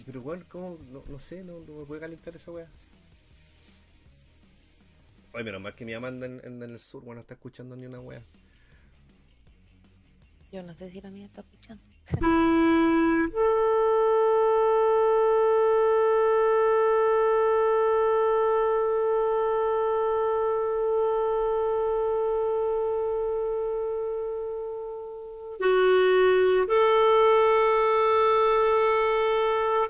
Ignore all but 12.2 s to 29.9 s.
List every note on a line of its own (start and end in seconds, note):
12.20 13.28 E4
13.30 25.59 A4
25.59 26.66 F#4
26.67 29.89 A4